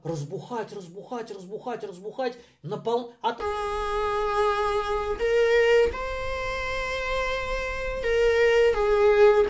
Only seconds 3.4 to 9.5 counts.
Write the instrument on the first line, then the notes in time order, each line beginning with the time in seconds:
viola
3.40 G#4
5.19 A#4
5.92 C5
8.03 A#4
8.74 G#4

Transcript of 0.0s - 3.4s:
разбухать, разбухать, разбухать, разбухать. Напол... От